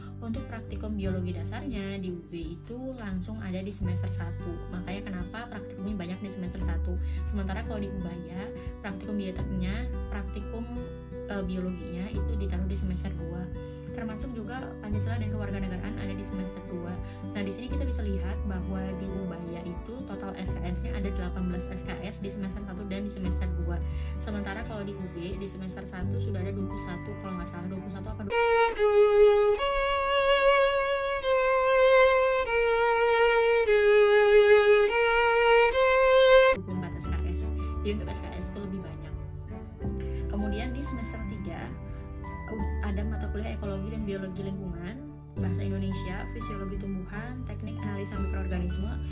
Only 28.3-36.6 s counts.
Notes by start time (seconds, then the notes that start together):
28.30 A#4
28.77 G#4
29.58 C#5
31.22 C5
32.45 A#4
33.65 G#4
34.89 A#4
35.72 C5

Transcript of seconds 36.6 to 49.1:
24 SKS. Jadi untuk SKS itu lebih banyak. Kemudian di semester 3 ada mata kuliah ekologi dan biologi lingkungan bahasa Indonesia, fisiologi tumbuhan, teknik analisa mikroorganisme,